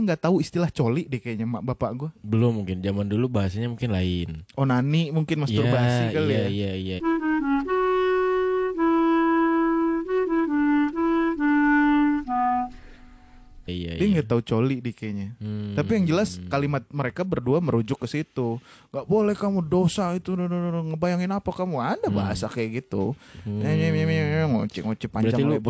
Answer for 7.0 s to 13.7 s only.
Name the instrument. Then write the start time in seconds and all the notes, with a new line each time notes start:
clarinet
7.00 E4
7.19 D#4
7.39 C#4
7.65 F#4
8.74 E4
10.05 F#4
10.26 E4
10.46 D4
10.92 E4
11.36 D4
12.24 B3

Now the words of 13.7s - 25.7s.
iya dia iya. nggak tahu coli deh kayaknya Hmm. Tapi yang jelas kalimat mereka berdua merujuk ke situ. Gak boleh kamu dosa itu ngebayangin apa kamu ada bahasa kayak gitu. Ngoceh-ngoceh panjang Hmm. Berarti lu lebar.